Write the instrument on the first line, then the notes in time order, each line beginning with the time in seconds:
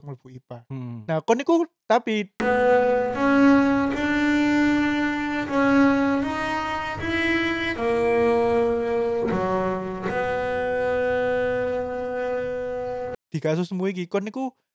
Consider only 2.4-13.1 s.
double bass
2.40 B3
3.14 C#4
3.93 D4
5.48 C#4
6.22 D#4
7.00 E4
7.76 A#3
9.31 F#3
10.09 B3